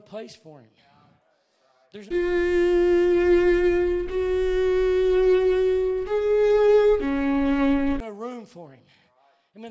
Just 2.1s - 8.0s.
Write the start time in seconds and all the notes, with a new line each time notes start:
2.10 F4
4.09 F#4
6.06 G#4
7.00 C#4